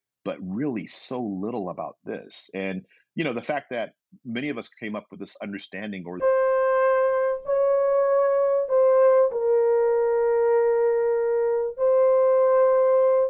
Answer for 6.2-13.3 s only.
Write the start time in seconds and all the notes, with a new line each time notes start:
6.20 C5
7.45 C#5
8.69 C5
9.31 A#4
11.77 C5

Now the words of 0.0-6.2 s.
but really so little about this. And you know the fact that many of us came up with this understanding or